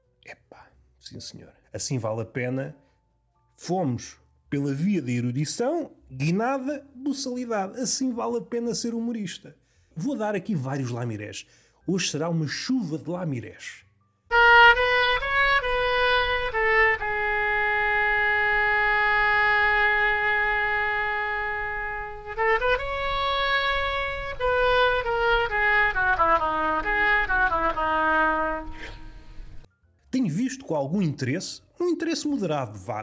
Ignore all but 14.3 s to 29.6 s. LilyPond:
\new Staff \with { instrumentName = "oboe" } { \time 4/4 \tempo 4 = 134 ais'4 b'4 cis''4 b'4~ | b'4 a'4 gis'2~ | gis'1~ | gis'1~ |
gis'2 a'8 b'8 cis''4~ | cis''2~ cis''8 b'4. | ais'4 gis'4 fis'8 e'8 dis'4 | gis'4 fis'8 e'8 dis'2 | }